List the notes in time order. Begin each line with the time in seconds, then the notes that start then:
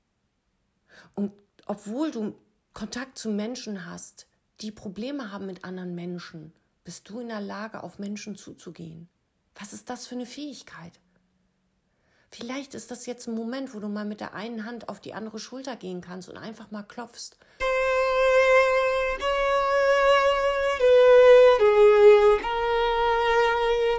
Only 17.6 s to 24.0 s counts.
17.60 C5
19.20 C#5
20.79 B4
21.59 G#4
22.42 A#4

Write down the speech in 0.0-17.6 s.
Und obwohl du Kontakt zu Menschen hast, die Probleme haben mit anderen Menschen, bist du in der Lage, auf Menschen zuzugehen. Was ist das für eine Fähigkeit? Vielleicht ist das jetzt ein Moment, wo du mal mit der einen Hand auf die andere Schulter gehen kannst und einfach mal klopfst